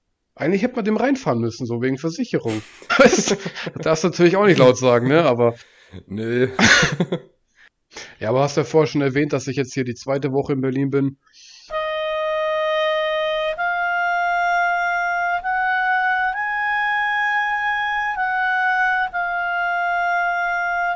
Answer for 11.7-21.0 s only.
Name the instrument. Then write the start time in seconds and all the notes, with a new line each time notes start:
clarinet
11.70 D#5
13.56 F5
15.42 F#5
16.33 G#5
18.16 F#5
19.12 F5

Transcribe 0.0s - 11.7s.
Eigentlich hätte man dem reinfahren müssen, so wegen Versicherung. Das darfst du natürlich auch nicht laut sagen, ne? Aber Nee. Ja, aber hast ja vorher schon erwähnt, dass ich jetzt hier die zweite Woche in Berlin bin.